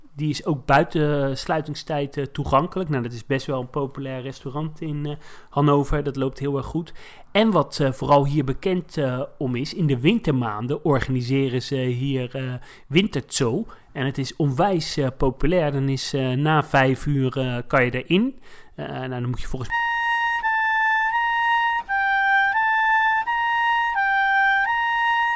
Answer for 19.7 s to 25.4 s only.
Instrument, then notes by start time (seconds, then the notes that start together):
clarinet
19.70 A#5
20.42 A5
21.11 A#5
21.88 G5
22.53 A5
23.25 A#5
23.94 G5
24.65 A#5